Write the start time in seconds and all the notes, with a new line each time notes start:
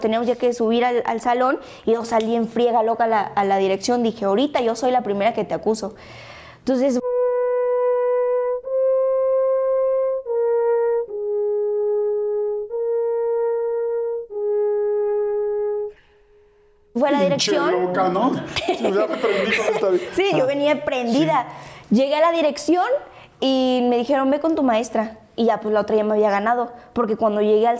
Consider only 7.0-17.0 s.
7.00 B4
8.63 C5
10.25 A#4
11.08 G#4
12.69 A#4
14.29 G#4